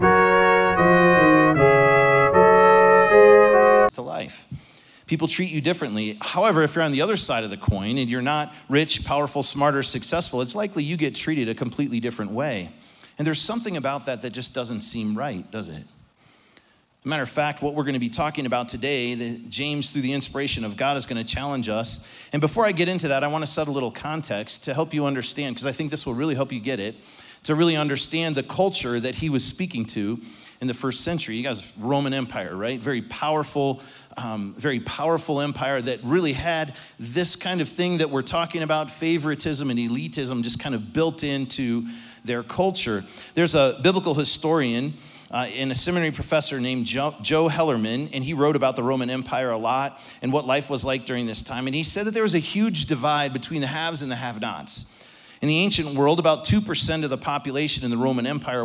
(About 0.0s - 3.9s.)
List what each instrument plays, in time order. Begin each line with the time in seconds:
0.00 tuba F#3, trombone F#4, horn A#4, trumpet C#5
0.76 tuba F3, horn C5, trumpet D#5
1.16 tuba D#3
1.54 tuba C#3, trombone G#4, horn C#5, trumpet E5
2.32 tuba F#3, trombone A4, trumpet D#5
3.10 tuba G#3, trombone G#4, horn C5
3.52 trombone F#4